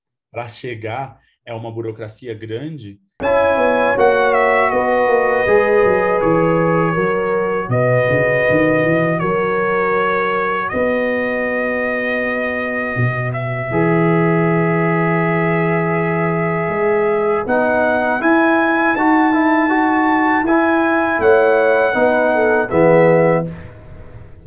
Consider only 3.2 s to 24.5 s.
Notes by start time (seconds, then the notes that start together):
3.20 C#4 E4 C#5 G#5
3.57 B3
3.96 A#3 F#4 F#5
4.33 E5
4.70 B3 B4 D#5
5.07 A#3
5.46 G#3 G#4
5.83 F#3
6.21 E3 C#5
6.93 F#3 F#4 A#4
7.68 B2 B4 D#5
8.09 C#3
8.50 D#3
8.84 E3
9.19 F#3 A#4 C#5
10.68 B3 B4 D#5
12.96 B2
13.33 E5
13.70 E3 G#4
16.68 G#3
17.46 B3 D#4 F#5
18.20 E4 G#5
18.95 D#4 F#4 A5
19.32 E4
19.69 F#4
20.43 E4 G#5
21.19 A3 C#5 F#5
21.93 B3 D#4 B4
22.34 A4
22.69 E3 B3 G#4 E5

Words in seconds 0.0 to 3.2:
para chegar é uma burocracia grande,